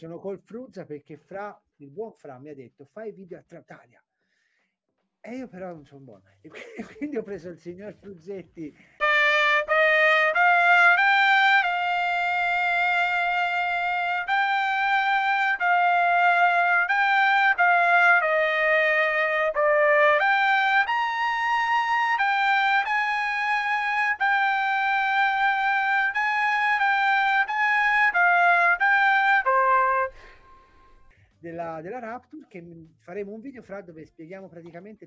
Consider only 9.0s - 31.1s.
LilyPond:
\new Staff \with { instrumentName = "trumpet" } { \time 4/4 \tempo 4 = 91 d''4 dis''4 f''4 g''4 | f''1 | g''2 f''2 | g''4 f''4 dis''2 |
d''4 g''4 ais''2 | g''4 gis''2 g''4~ | g''2 gis''4 g''4 | gis''4 f''4 g''4 c''4 | }